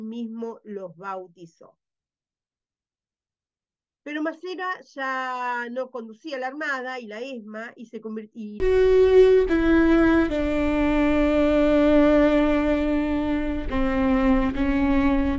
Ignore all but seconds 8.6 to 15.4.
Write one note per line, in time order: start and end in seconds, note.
8.60 9.45 F#4
9.48 10.29 E4
10.29 13.67 D4
13.69 14.54 C4
14.55 15.38 C#4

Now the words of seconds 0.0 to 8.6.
mismo los bautizó. Pero Macera ya no conducía la Armada y la ESMA, y, y